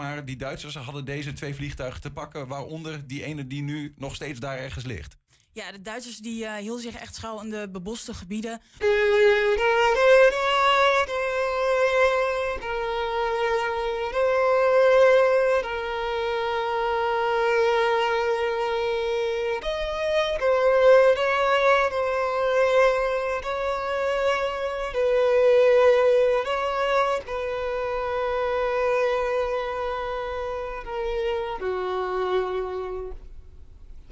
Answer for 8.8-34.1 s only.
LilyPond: \new Staff \with { instrumentName = "violin" } { \time 4/4 \tempo 4 = 79 gis'4 ais'8 c''8 cis''4 c''4~ | c''4 ais'2 c''4~ | c''4 ais'2.~ | ais'2~ ais'16 dis''4 c''8.~ |
c''16 cis''4 c''2 cis''8.~ | cis''4~ cis''16 b'2 cis''8.~ | cis''16 b'2.~ b'8.~ | b'4 ais'4 fis'2 | }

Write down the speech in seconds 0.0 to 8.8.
Maar die Duitsers hadden deze twee vliegtuigen te pakken, waaronder die ene die nu nog steeds daar ergens ligt. Ja, de Duitsers die eh, hielden zich echt schuil in de beboste gebieden